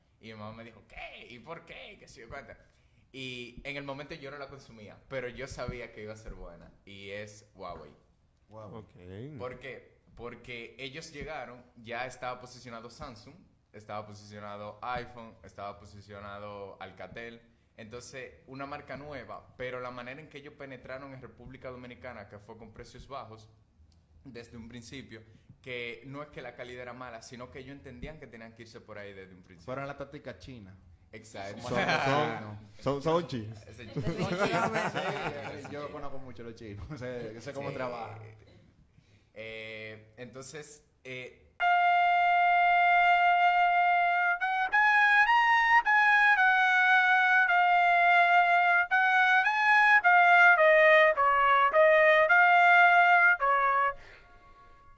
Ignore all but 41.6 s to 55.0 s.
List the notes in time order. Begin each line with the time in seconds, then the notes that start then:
41.60 F5
44.40 F#5
44.71 G#5
45.26 A#5
45.84 G#5
46.36 F#5
47.48 F5
48.90 F#5
49.44 G#5
50.03 F5
50.57 D#5
51.16 C#5
51.72 D#5
52.28 F5
53.39 C#5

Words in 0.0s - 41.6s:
Y mi mamá me dijo, ¿qué? ¿Y por qué? ¿Qué sé yo cuánto? Y en el momento yo no la consumía, pero yo sabía que iba a ser buena. Y es Huawei. Ok. ¿Por qué? Porque ellos llegaron, ya estaba posicionado Samsung, estaba posicionado iPhone, estaba posicionado Alcatel. Entonces, una marca nueva, pero la manera en que ellos penetraron en República Dominicana, que fue con precios bajos, desde un principio, que no es que la calidad era mala, sino que ellos entendían que tenían que irse por ahí desde un principio. Fueron la táctica china. Exacto. Son, son, son, son chinos. Yo conozco mucho los chinos. Sé, sé cómo Sí. trabajan. Eh, entonces, eh,